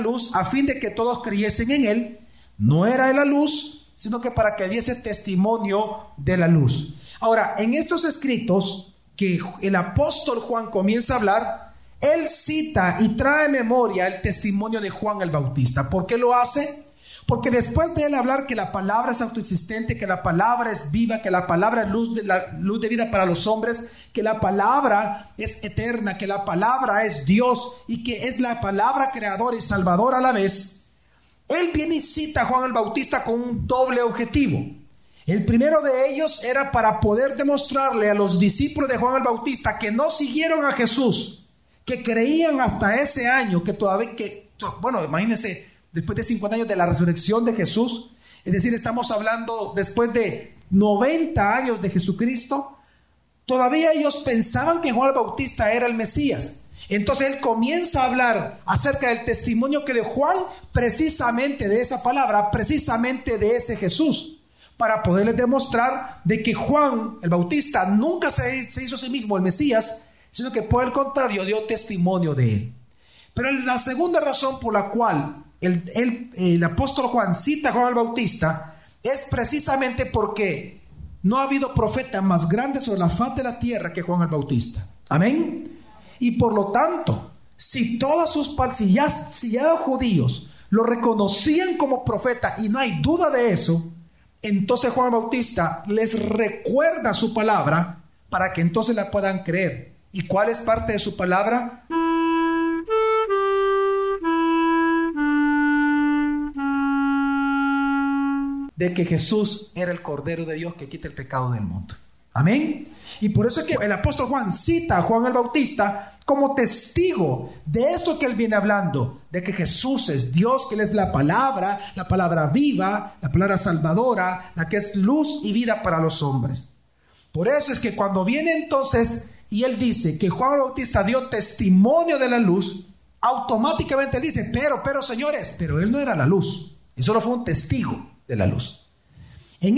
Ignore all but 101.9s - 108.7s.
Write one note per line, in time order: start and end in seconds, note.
101.90 102.82 E4
102.87 103.27 A4
103.27 104.19 G4
104.21 105.12 E4
105.12 106.51 D4
106.54 108.69 C#4